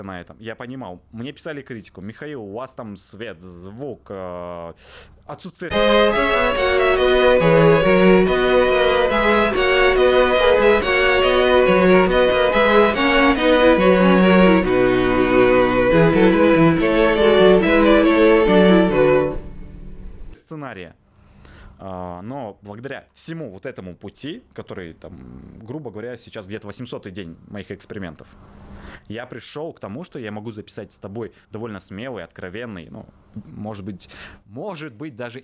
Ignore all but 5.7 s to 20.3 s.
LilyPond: <<
  \new Staff \with { instrumentName = "violin" } { \time 4/4 \tempo 4 = 141 dis''4 e''4 fis''8 e''8 dis''4 | cis''2 dis''2 | e''4 fis''4 dis''4. e''8 | fis''4 dis''4 cis''4 dis''4 |
e''4 fis''4 dis''4 cis''4~ | cis''4 b'2.~ | b'2 cis''4 d''4 | e''8 d''8 cis''4 d''4 b'4 | }
  \new Staff \with { instrumentName = "violin" } { \time 4/4 c''4 cis''2 b'4~ | b'4 ais'4 b'2~ | b'4 cis''4 b'2 | cis''4. b'4 ais'8 b'4~ |
b'4 cis''4 b'2 | ais'4 fis'2. | gis'8 a'8 b'4 a'2 | b'4 a'2. | }
  \new Staff \with { instrumentName = "viola" } { \time 4/4 gis'2 fis'2 | gis'4 fis'2. | gis'4 fis'2 gis'4 | fis'1 |
gis'4 cis'4 dis'8 e'8 fis'8 cis'8 | fis'8 e'8 dis'2. | e'2. fis'4 | e'2 d'8 e'8 fis'4 | }
  \new Staff \with { instrumentName = "cello" } { \time 4/4 gis4 cis'8 b8 ais4 b4 | e4 fis4 b4 ais4 | gis4 ais4 b4 ais8 gis8 | ais4 b4 fis4 b8 ais8 |
gis4 ais4 b4 fis4~ | fis4 b,2. | e8 fis8 gis8 e8 a4 gis8 fis8 | gis4 a4 fis4 d4 | }
>>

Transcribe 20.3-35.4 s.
сценария. А, Но благодаря всему вот этому пути, который, там, грубо говоря, сейчас где-то 800 день моих экспериментов, я пришел к тому, что я могу записать с тобой довольно смелый, откровенный, ну, может быть, может быть даже